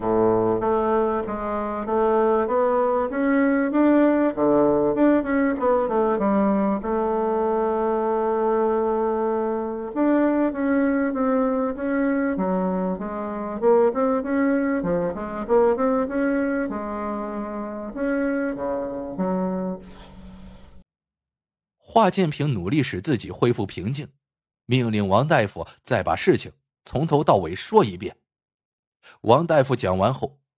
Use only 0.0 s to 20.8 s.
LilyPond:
\new Staff \with { instrumentName = "bassoon" } { \time 4/4 \tempo 4 = 97 a,4 a4 gis4 a4 | b4 cis'4 d'4 d4 | d'8 cis'8 b8 a8 g4 a4~ | a1 |
d'4 cis'4 c'4 cis'4 | fis4 gis4 ais8 c'8 cis'4 | f8 gis8 ais8 c'8 cis'4 gis4~ | gis4 cis'4 cis4 fis4 | }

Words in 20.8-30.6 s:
华建平努力使自己恢复平静，命令王大夫再把事情。从头到尾说一遍。王大夫讲完后，